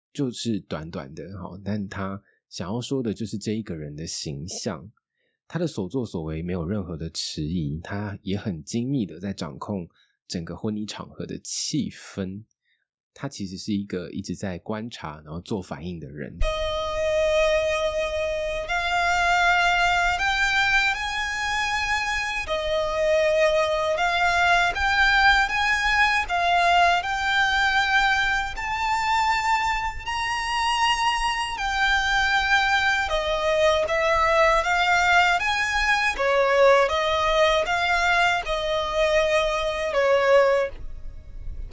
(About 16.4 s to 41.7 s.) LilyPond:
\new Staff \with { instrumentName = "violin" } { \time 4/4 \tempo 4 = 79 dis''2. f''4~ | f''4 g''4 gis''2 | dis''2 f''4 g''4 | gis''4 f''4 g''2 |
a''2 ais''2 | g''2 dis''4 e''4 | f''4 gis''4 cis''4 dis''4 | f''4 dis''2 cis''4 | }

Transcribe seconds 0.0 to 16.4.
就是短短的哈，但他想要说的就是这一个人的形象。他的所作所为没有任何的迟疑，他也很精密的在掌控整个婚礼场合的气氛。他其实是一个一直在观察然后做反应的人。